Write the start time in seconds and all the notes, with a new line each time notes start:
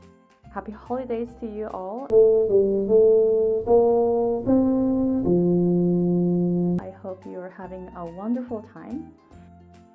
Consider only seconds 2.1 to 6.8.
2.10 A3
2.48 G3
2.88 A3
3.66 A#3
4.46 C4
5.24 F3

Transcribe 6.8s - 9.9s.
I hope you're having a wonderful time.